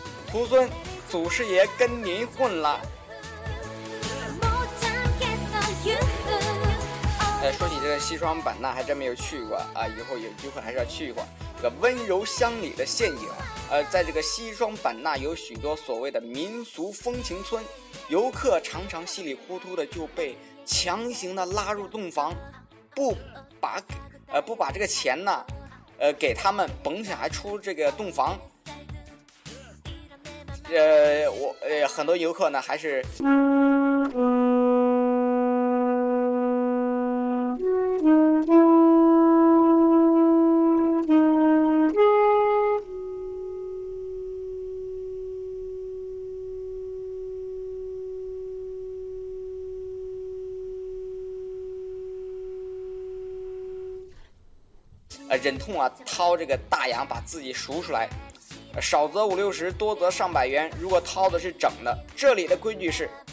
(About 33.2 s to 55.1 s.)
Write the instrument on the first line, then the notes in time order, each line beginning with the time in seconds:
saxophone
33.20 C#4
34.11 B3
37.57 F#4
38.00 D#4
38.44 E4
41.05 D#4
41.93 G#4
42.80 F#4